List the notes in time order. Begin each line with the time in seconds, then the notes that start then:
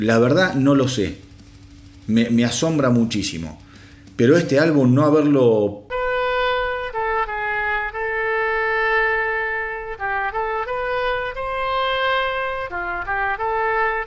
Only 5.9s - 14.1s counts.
5.90 B4
6.93 A4
7.27 G#4
7.92 A4
9.98 G4
10.32 A4
10.66 B4
11.35 C5
12.70 F4
13.06 G4
13.38 A4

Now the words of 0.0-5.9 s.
La verdad no lo sé. Me, me asombra muchísimo. Pero este álbum no haberlo